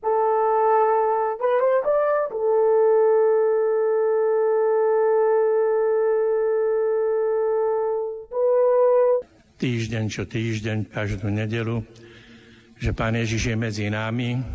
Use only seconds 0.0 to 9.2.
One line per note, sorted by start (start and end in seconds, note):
0.02 1.40 A4
1.40 1.60 B4
1.60 1.83 C5
1.84 2.30 D5
2.31 8.31 A4
8.31 9.22 B4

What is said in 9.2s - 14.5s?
týždeň čo týždeň, každú nedelu, že Pán Ježiš je medzi nami,